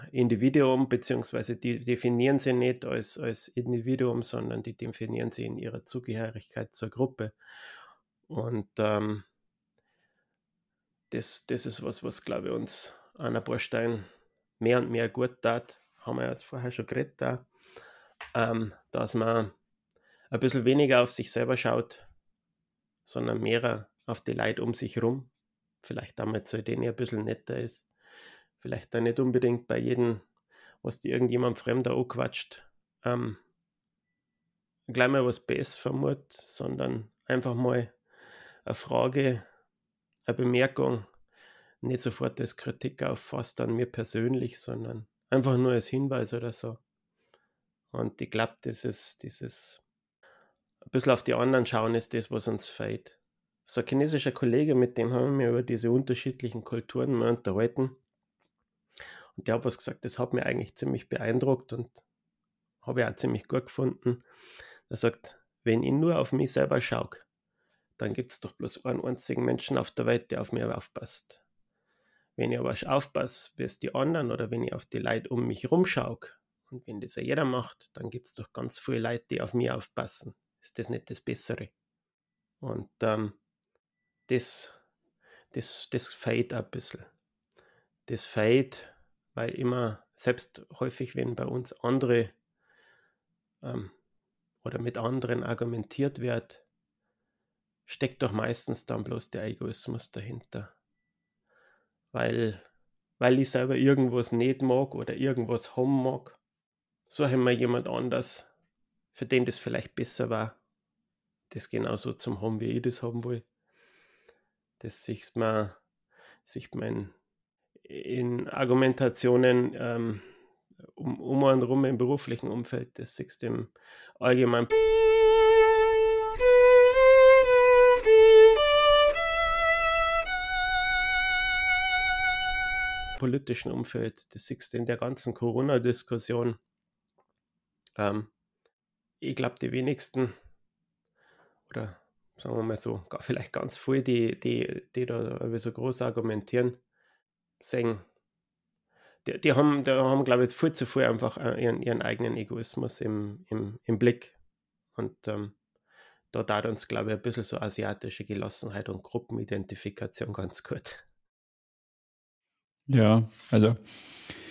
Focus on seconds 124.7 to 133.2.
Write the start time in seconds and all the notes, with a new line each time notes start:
124.70 A4
126.39 B4
126.93 C5
127.44 B4
128.05 A4
128.55 D5
129.14 E5
130.25 F#5